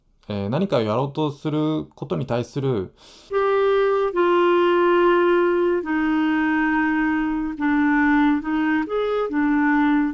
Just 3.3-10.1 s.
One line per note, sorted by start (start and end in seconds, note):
3.30 4.13 G4
4.13 5.82 F4
5.82 7.54 D#4
7.57 8.41 D4
8.41 8.84 D#4
8.86 9.29 G#4
9.29 10.13 D4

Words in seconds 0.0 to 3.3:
えー、何かをやろうとすることに対する